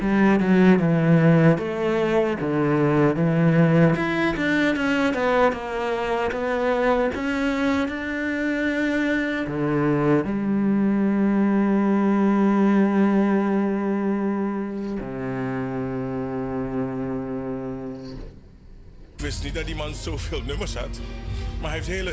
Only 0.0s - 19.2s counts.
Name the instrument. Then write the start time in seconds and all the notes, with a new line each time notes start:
cello
0.00 G3
0.39 F#3
0.79 E3
1.58 A3
2.40 D3
3.15 E3
3.95 E4
4.36 D4
4.76 C#4
5.14 B3
5.52 A#3
6.31 B3
7.14 C#4
7.88 D4
9.47 D3
10.24 G3
15.00 C3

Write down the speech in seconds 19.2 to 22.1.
wist niet dat die man zoveel nummers had. Maar hij heeft hele,